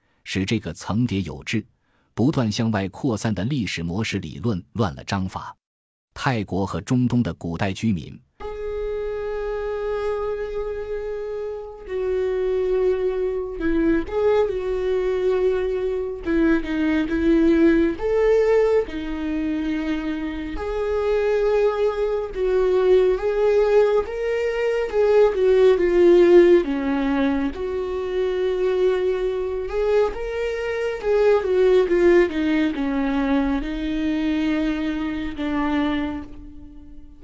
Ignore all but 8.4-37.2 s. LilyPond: \new Staff \with { instrumentName = "viola" } { \time 4/4 \tempo 4 = 69 gis'1 | fis'2 e'8 gis'8 fis'4~ | fis'4 e'8 dis'8 e'4 a'4 | dis'2 gis'2 |
fis'4 gis'4 ais'4 gis'8 fis'8 | f'4 cis'4 fis'2~ | fis'8 gis'8 ais'4 gis'8 fis'8 f'8 dis'8 | cis'4 dis'2 d'4 | }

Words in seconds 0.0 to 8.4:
使这个层叠有致、不断向外扩散的历史模式理论乱了章法。泰国和中东的古代居民